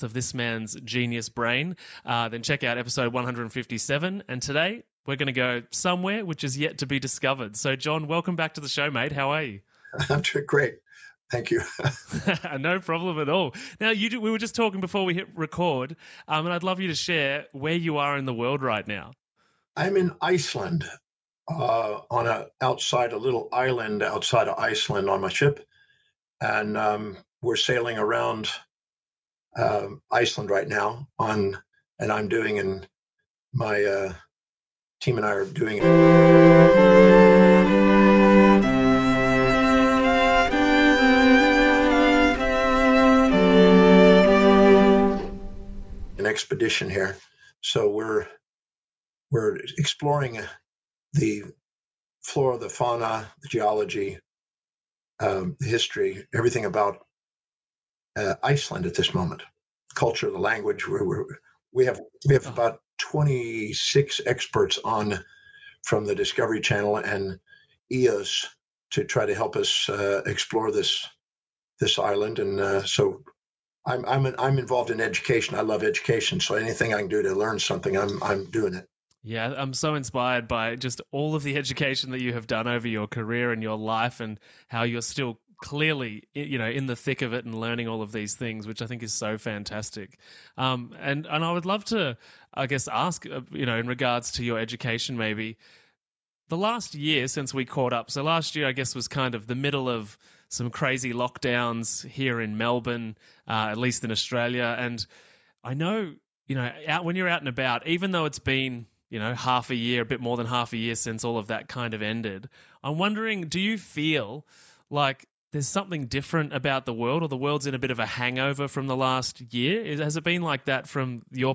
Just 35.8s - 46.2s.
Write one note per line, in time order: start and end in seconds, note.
35.80 36.72 E3
35.80 36.74 E4
35.80 36.75 G4
35.80 37.64 C5
36.72 37.66 F#3
36.72 38.61 D4
36.72 37.68 A4
37.64 38.63 G3
37.64 43.30 G4
37.64 38.58 B4
38.61 39.53 C3
38.61 40.48 C4
38.61 40.02 E5
39.53 40.47 C4
40.03 40.50 F5
40.48 42.35 B3
40.48 40.97 D4
40.48 41.89 G5
40.97 41.39 C4
41.39 42.33 D4
41.89 42.36 F5
42.36 43.30 C4
42.36 44.23 C4
42.36 43.30 E5
43.30 44.24 F#3
43.30 44.24 A4
43.30 45.18 D5
44.23 45.18 G3
44.23 45.16 B3
44.23 45.19 G4